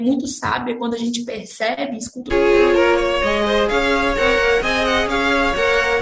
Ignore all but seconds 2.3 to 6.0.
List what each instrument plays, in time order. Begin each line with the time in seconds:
2.30 cello C#4, viola F4, violin G#4 C#5
2.55 cello C4
2.74 cello A#3, violin A#4
2.96 violin C#5
3.22 cello G#3, viola G#4, violin D#5
3.45 violin C5
3.68 cello C#4, violin C#5 F5
4.16 cello C4, viola A#4, violin F#5
4.38 cello A#3
4.61 cello C4, viola G#4, violin D#5 G#5
4.84 violin F#5
5.06 cello C#4, violin C#5 F5
5.55 cello A#3, viola A#4, violin F#5